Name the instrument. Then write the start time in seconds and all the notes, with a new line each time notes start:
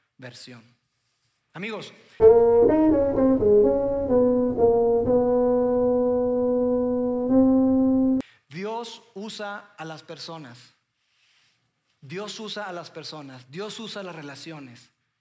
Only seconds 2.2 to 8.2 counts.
tuba
2.20 A#3
2.68 D#4
2.91 C#4
3.15 C4
3.39 G#3
3.62 C#4
4.08 B3
4.58 A#3
5.05 B3
7.29 C4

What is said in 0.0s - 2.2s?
versión. Amigos,